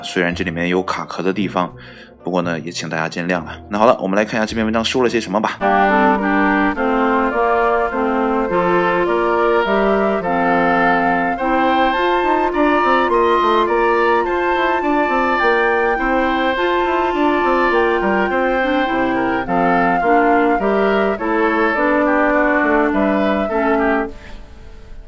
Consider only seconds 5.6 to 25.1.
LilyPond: <<
  \new Staff \with { instrumentName = "flute" } { \time 4/4 \tempo 4 = 104 g'8 a'8 ais'4 c''4 d''4 | c''2 d''4 e''4 | f''2 g''4 a''4 | ais''4 c'''4 ais''4 a''4~ |
a''4 g''2 a''4~ | a''4 g''2. | f''2 e''4 cis''4 | d''2 e''2 | }
  \new Staff \with { instrumentName = "oboe" } { \time 4/4 d'4 g'4 f'2~ | f'4 a'4 ais'2 | a'2 c''2 | d''4 dis''4 d''4 c''4 |
d''2 c''2 | d''4. ais'8 c''4. ais'8 | a'4 f'4 ais'4 a'4~ | a'8 g'8 fis'4 b'4 a'8 g'8 | }
  \new Staff \with { instrumentName = "clarinet" } { \time 4/4 ais8 c'8 d'4 c'4 ais4 | c'4 f'2 g'4 | c'2 e'4 f'4~ | f'1~ |
f'2 e'4 f'4~ | f'2~ f'8 d'8 e'4 | c'4 d'4 g'4 e'4 | d'2. cis'4 | }
  \new Staff \with { instrumentName = "bassoon" } { \time 4/4 g2 a4 ais4 | a4 f4 ais4 g4 | f2 c'4 f'8 dis'8 | d'8 c'8 ais8 a8 ais4 f'8 e'8 |
d'8 c'8 ais4 c'4 f'8 e'8 | d'8 c'8 ais8 g8 c'4 c4 | f4 ais4 g4 a4 | b4. a8 g4 a4 | }
>>